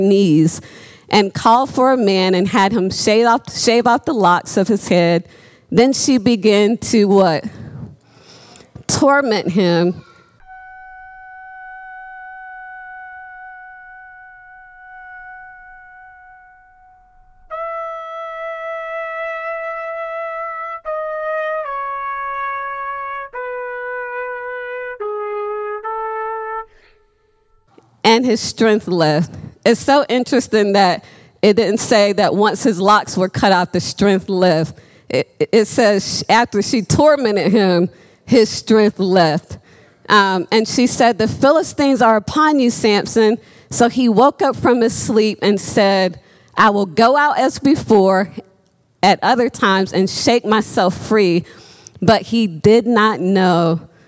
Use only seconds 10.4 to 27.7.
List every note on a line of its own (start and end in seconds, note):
10.40 17.48 F#5
17.50 20.83 E5
20.85 21.64 D#5
21.64 23.31 C#5
23.33 24.99 B4
24.99 25.83 G#4
25.83 26.66 A4